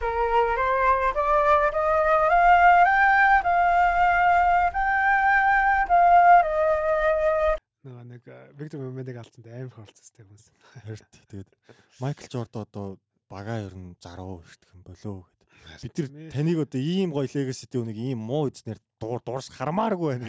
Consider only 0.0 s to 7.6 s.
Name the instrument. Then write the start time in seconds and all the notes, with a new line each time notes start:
flute
0.01 A#4
0.56 C5
1.14 D5
1.72 D#5
2.29 F5
2.84 G5
3.43 F5
4.72 G5
5.88 F5
6.42 D#5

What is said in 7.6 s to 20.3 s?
нөгөө нэг Виктор Мемедиг алдсан амар хөрөлцсөн штэ хүмүүс. харт тэгээд Майкл Жордан одоо багаа ер нь заруу ирдэг юм болоо гэд. Бид нар таныг одоо ийм гоё легаситэй үнийг ийм муу эзнэр дуур дуурс хармааргүй байна